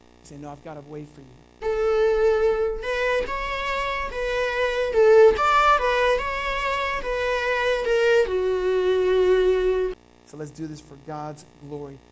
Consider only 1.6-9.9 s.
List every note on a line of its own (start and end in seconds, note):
1.62 2.82 A4
2.82 3.24 B4
3.27 4.10 C#5
4.11 4.93 B4
4.93 5.35 A4
5.37 5.78 D5
5.78 6.18 B4
6.18 7.01 C#5
7.02 7.85 B4
7.85 8.26 A#4
8.26 9.92 F#4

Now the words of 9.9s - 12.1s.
So let's do this for God's glory.